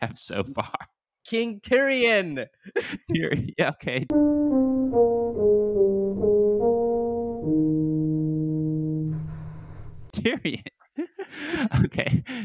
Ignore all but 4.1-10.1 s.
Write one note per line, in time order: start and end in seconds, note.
4.10 4.50 D4
4.50 4.91 C4
4.92 5.34 A#3
5.37 5.74 G#3
5.74 6.16 G3
6.19 6.59 G#3
6.59 7.42 A#3
7.42 9.09 D#3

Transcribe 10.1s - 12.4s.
Tyrion. okay,